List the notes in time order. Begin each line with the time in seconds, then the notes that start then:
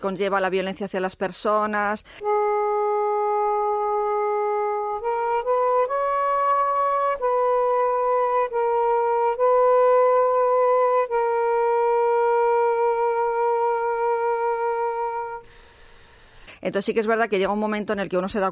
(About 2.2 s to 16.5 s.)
2.20 G#4
5.00 A#4
5.43 B4
5.86 C#5
7.19 B4
8.50 A#4
9.36 B4
11.08 A#4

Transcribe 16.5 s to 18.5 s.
Entonces sí que es verdad que llega un momento en el que uno se da